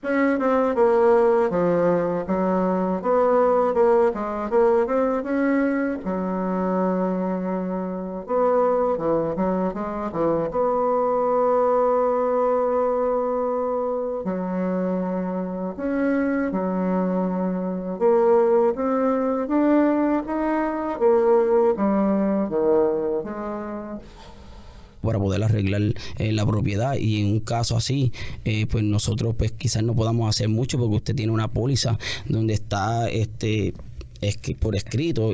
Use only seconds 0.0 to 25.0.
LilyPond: \new Staff \with { instrumentName = "bassoon" } { \time 4/4 \tempo 4 = 80 cis'8 c'8 ais4 f4 fis4 | b4 ais8 gis8 ais8 c'8 cis'4 | fis2. b4 | e8 fis8 gis8 e8 b2~ |
b2. fis4~ | fis4 cis'4 fis2 | ais4 c'4 d'4 dis'4 | ais4 g4 dis4 gis4 | }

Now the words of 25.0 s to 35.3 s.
para poder arreglar eh, la propiedad. Y en un caso así, eh, pues nosotros pues quizás no podamos hacer mucho porque usted tiene una póliza donde está este es que por escrito